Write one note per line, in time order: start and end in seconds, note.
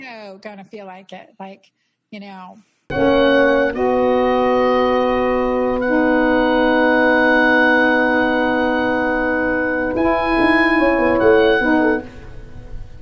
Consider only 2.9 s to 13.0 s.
2.90 3.74 A#3
2.90 3.73 C#4
2.90 3.73 C#5
2.90 3.73 F#5
3.73 9.95 B3
3.73 5.80 F#4
3.73 10.77 B4
3.73 5.80 D#5
5.80 9.97 D#4
5.80 9.94 F#5
9.95 10.36 E4
9.95 11.61 E4
9.95 11.19 G#5
10.39 10.79 D#4
10.77 10.98 C#4
10.77 11.60 C#5
10.98 11.19 B3
11.19 11.59 A3
11.19 12.02 F#5
11.59 12.01 B3
11.59 12.02 D#4
11.59 11.81 B4
11.81 12.01 A4